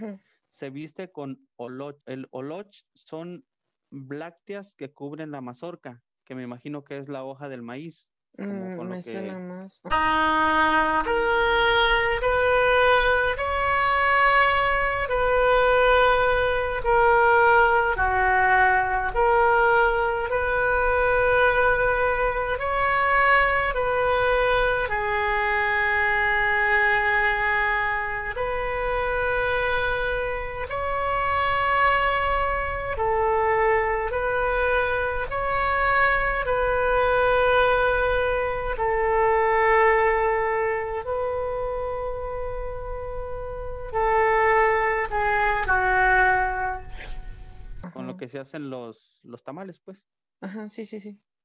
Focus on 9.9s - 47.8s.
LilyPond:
\new Staff \with { instrumentName = "oboe" } { \time 4/4 \tempo 4 = 52 dis'4 ais'4 b'4 cis''4~ | cis''8 b'4. ais'4 fis'4 | ais'4 b'2 cis''4 | b'4 gis'2. |
b'2 cis''2 | a'4 b'4 cis''4 b'4~ | b'4 a'2 b'4~ | b'4. a'4 gis'8 fis'4 | }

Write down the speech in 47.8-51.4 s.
con lo Ajá. que se hacen los, los tamales, pues. Ajá, sí, sí, sí.